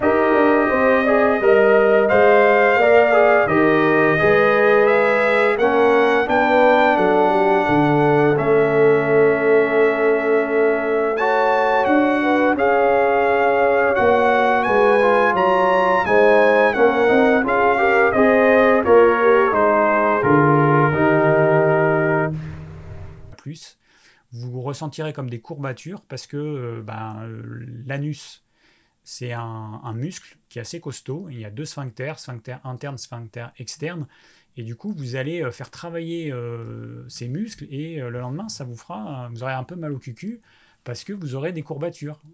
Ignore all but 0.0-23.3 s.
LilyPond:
<<
  \new Staff \with { instrumentName = "trumpet" } { \time 4/4 \tempo 4 = 86 dis''2. f''4~ | f''4 dis''2 e''4 | fis''4 g''4 fis''2 | e''1 |
a''4 fis''4 f''2 | fis''4 gis''4 ais''4 gis''4 | fis''4 f''4 dis''4 cis''4 | c''4 ais'2. | }
  \new Staff \with { instrumentName = "horn" } { \time 4/4 ais'4 c''8 d''8 dis''2 | d''4 ais'4 b'2 | ais'4 b'4 a'8 g'8 a'4~ | a'1 |
cis''4. b'8 cis''2~ | cis''4 b'4 cis''4 c''4 | ais'4 gis'8 ais'8 c''4 f'8 g'8 | gis'2 g'2 | }
  \new Staff \with { instrumentName = "trombone" } { \time 4/4 g'4. gis'8 ais'4 c''4 | ais'8 gis'8 g'4 gis'2 | cis'4 d'2. | cis'1 |
fis'2 gis'2 | fis'4. f'4. dis'4 | cis'8 dis'8 f'8 g'8 gis'4 ais'4 | dis'4 f'4 dis'2 | }
  \new Staff \with { instrumentName = "tuba" } { \time 4/4 dis'8 d'8 c'4 g4 gis4 | ais4 dis4 gis2 | ais4 b4 fis4 d4 | a1~ |
a4 d'4 cis'2 | ais4 gis4 fis4 gis4 | ais8 c'8 cis'4 c'4 ais4 | gis4 d4 dis2 | }
>>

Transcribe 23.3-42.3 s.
plus. Vous ressentirez comme des courbatures parce que euh, ben, l'anus, c'est un, muscle qui est assez costaud. Il y a deux sphincters, sphincter interne, sphincter externe. Et du coup, vous allez faire travailler ces muscles et le lendemain, ça vous fera, vous aurez un peu mal au cucu parce que vous aurez des courbatures,